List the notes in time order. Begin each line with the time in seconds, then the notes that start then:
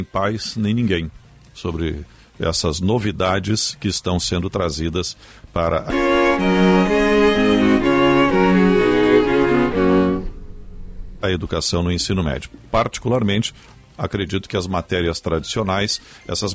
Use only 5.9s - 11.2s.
5.90 A#3 C#4 F4 C#5
6.37 F#3 A#4 D#5
6.87 G#3 G#4
7.34 G#2 C4
7.59 F#4
7.80 C#3 C#4 F4 C#5
8.29 F#3 F#4 A#4
8.53 G#4
8.76 B2 D#4
9.21 C#3 C#4 F4
9.49 B3
9.72 F#2 A#3 C#4 F#4